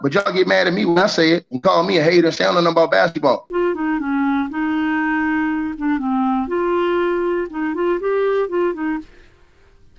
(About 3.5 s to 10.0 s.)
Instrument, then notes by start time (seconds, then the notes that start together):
clarinet
3.50 F4
3.74 D#4
3.99 C#4
4.49 D#4
5.77 D4
5.98 C4
6.47 F4
7.50 D#4
7.74 F4
8.00 G4
8.48 F4
8.73 D#4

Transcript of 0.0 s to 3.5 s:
But y'all get mad at me when I say it and call me a hater and say I don't about basketball.